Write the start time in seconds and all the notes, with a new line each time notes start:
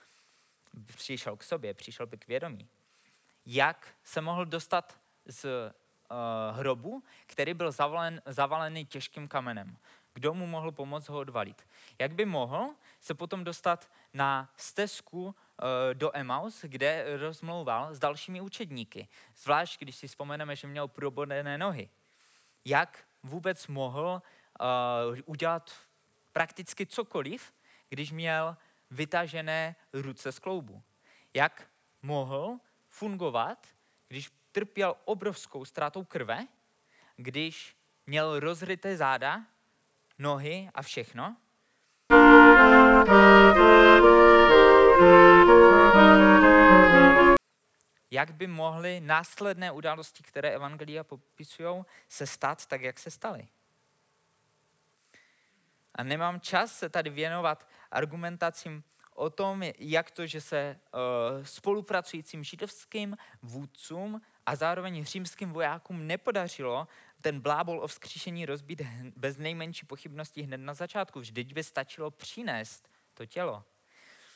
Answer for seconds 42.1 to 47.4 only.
42.10 A#3 D4 F4 A#4
42.55 A3 C4 C5
43.06 G3 G4 A#4 D#5
43.54 A3 F4 C5
44.00 A#3 A#4 D5
44.47 D#3 G4 C5
44.94 F3 F4
45.00 A4
45.45 A#3 A#4 C#5
45.69 G#3
45.92 G3 D#4 D#5
46.18 C#5
46.40 G#3 G#4 C5
46.69 F#3
46.88 F3 C#4 C#5
47.13 C#3 F4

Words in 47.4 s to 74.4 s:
jak by mohly následné události, které Evangelia popisují, se stát tak, jak se staly. A nemám čas se tady věnovat argumentacím o tom, jak to, že se uh, spolupracujícím židovským vůdcům a zároveň římským vojákům nepodařilo ten blábol o vzkříšení rozbít bez nejmenší pochybnosti hned na začátku. Vždyť by stačilo přinést to tělo.